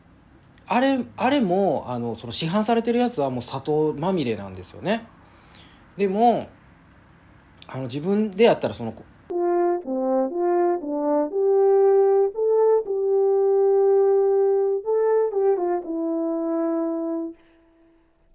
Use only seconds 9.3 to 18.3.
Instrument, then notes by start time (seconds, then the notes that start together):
horn
9.30 F4
9.84 C4
10.30 F4
10.81 D4
11.31 G4
12.34 A4
12.85 G4
14.84 A4
15.31 G4
15.57 F4
15.84 E4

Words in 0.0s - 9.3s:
あれあれもあのその市販されてるやつはもう砂糖まみれなんですよね。でもあの自分でやったらその